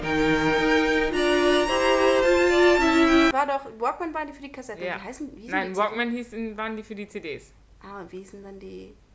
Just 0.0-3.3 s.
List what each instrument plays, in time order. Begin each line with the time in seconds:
0.00 cello D#3, viola D#4, violin A#4 G5
0.57 cello D#4
1.10 cello D4, viola F4, violin D5 A#5
1.67 cello E4, viola G4, violin C5
2.22 cello F4, viola F4, violin A5
2.50 violin D5
2.77 cello C#4, viola E4, violin E5
3.07 violin G5